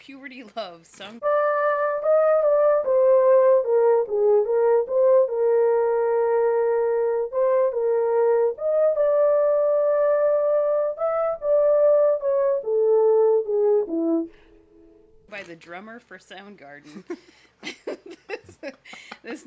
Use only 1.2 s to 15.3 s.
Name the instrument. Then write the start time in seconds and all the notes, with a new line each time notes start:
horn
1.21 D5
2.02 D#5
2.43 D5
2.85 C5
3.64 A#4
4.08 G#4
4.45 A#4
4.87 C5
5.28 A#4
7.31 C5
7.72 A#4
8.57 D#5
8.96 D5
10.97 E5
11.41 D5
12.20 C#5
12.63 A4
13.45 G#4
13.87 E4